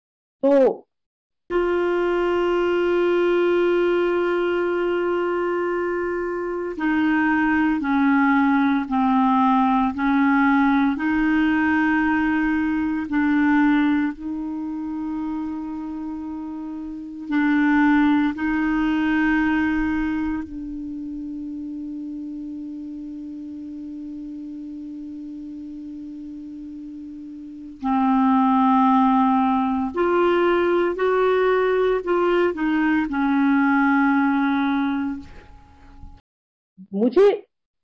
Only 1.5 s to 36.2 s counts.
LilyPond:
\new Staff \with { instrumentName = "clarinet" } { \time 4/4 \tempo 4 = 57 f'1~ | f'4 dis'4 cis'4 c'4 | cis'4 dis'2 d'4 | dis'2. d'4 |
dis'2 d'2~ | d'1~ | d'4 c'2 f'4 | fis'4 f'8 dis'8 cis'2 | }